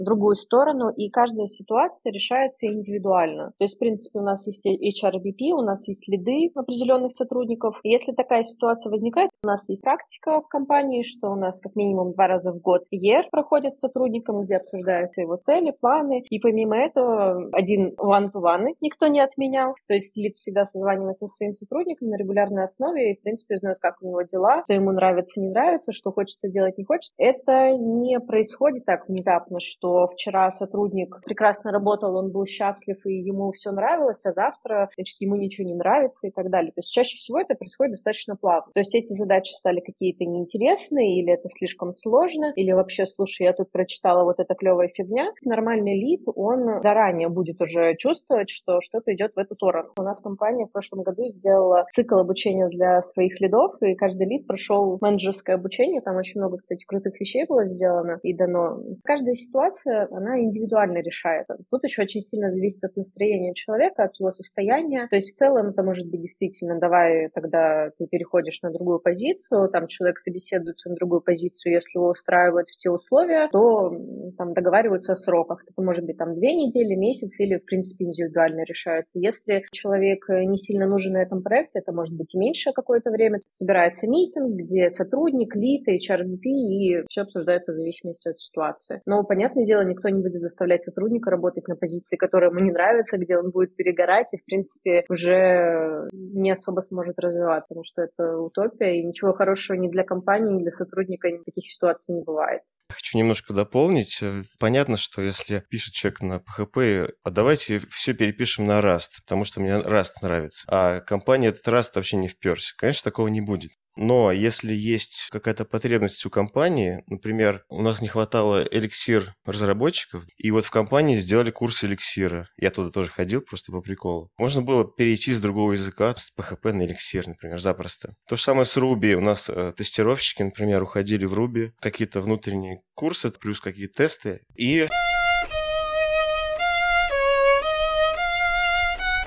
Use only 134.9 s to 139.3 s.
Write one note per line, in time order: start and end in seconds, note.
134.90 135.44 F5
135.50 136.58 D#5
136.58 137.10 F5
137.10 137.62 C#5
137.62 138.16 D#5
138.16 138.97 F5
138.98 139.25 F#5